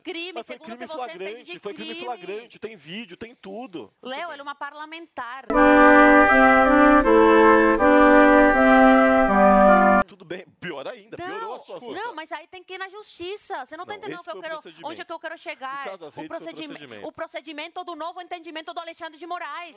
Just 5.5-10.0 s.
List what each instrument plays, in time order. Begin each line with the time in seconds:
5.50 bassoon B3, clarinet D4, oboe G4, flute D5
6.28 clarinet C4, bassoon C4, flute E5
6.65 clarinet D4, flute D5
7.03 bassoon A3, clarinet E4, oboe A4, flute C5
7.77 bassoon B3, clarinet D4, oboe G4, flute D5
8.52 bassoon C4, clarinet C4, flute E5
9.27 bassoon G3, clarinet B3, flute D5
9.65 oboe F4